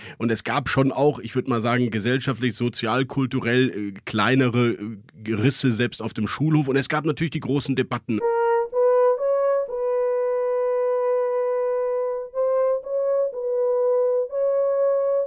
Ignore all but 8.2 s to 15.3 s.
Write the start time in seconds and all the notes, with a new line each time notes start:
8.20 A#4
8.72 B4
9.17 C#5
9.68 B4
12.33 C5
12.83 C#5
13.32 B4
14.29 C#5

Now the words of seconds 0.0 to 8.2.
und es gab schon auch, ich würde mal sagen, gesellschaftlich, sozial, kulturell äh, kleinere äh, Risse selbst auf dem Schulhof und es gab natürlich die großen Debatten